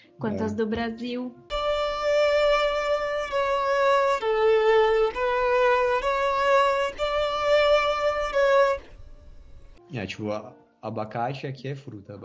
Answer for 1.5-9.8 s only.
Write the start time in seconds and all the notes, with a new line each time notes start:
1.50 D5
3.30 C#5
4.20 A4
5.14 B4
6.01 C#5
6.98 D5
8.32 C#5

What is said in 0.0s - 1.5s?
Quanto É. as do Brasil.